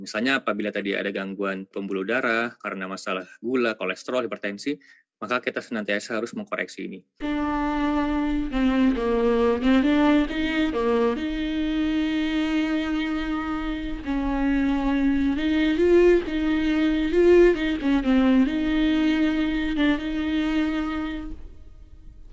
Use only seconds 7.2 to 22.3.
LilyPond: \new Staff \with { instrumentName = "viola" } { \time 4/4 \tempo 4 = 136 d'2. c'4 | ais4. c'8 d'4 dis'4 | ais4 dis'2.~ | dis'2.~ dis'8 cis'8~ |
cis'2~ cis'8 dis'4 f'8~ | f'8 dis'2 f'4 dis'8 | cis'8 c'4 dis'2~ dis'8~ | dis'8 d'8 dis'2. | }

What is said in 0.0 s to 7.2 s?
Misalnya apabila tadi ada gangguan pembuluh darah karena masalah gula, kolesterol, hipertensi, maka kita senantiasa harus mengkoreksi ini.